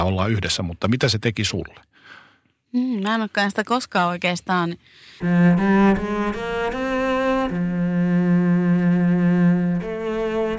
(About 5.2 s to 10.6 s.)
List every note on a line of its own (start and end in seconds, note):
5.21 5.58 F3
5.58 5.96 G3
5.97 6.34 G#3
6.34 6.72 A#3
6.72 7.49 C4
7.50 9.80 F3
9.82 10.58 A3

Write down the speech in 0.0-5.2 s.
ollaan yhdessä, mutta mitä se teki sulle? Mm, mä en olekaan sitä koskaan oikeastaan